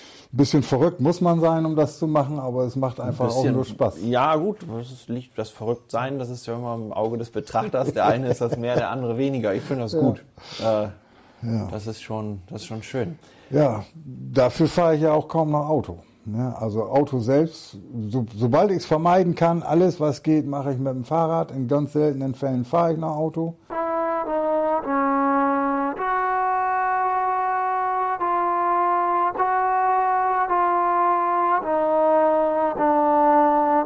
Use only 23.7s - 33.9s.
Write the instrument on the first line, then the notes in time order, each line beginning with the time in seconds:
trombone
23.70 E4
24.26 D#4
24.83 C#4
25.96 F#4
28.19 F4
29.38 F#4
30.48 F4
31.62 D#4
32.77 D4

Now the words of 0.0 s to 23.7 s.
ein bisschen verrückt, muss man sein, um das zu machen, aber es macht einfach auch Bisschen- nur Spaß. Ja, gut, das liegt das Verrücktsein, das ist ja immer im Auge des Betrachters. Der eine ist das mehr, der andere weniger. Ich finde das gut. Äh, Das ist schon, das ist schon schön. Ja, dafür fahre ich ja auch kaum noch Auto. Ne? Also Auto selbst, so, sobald ich es vermeiden kann, alles was geht, mache ich mit dem Fahrrad. In ganz seltenen Fällen fahre ich noch Auto.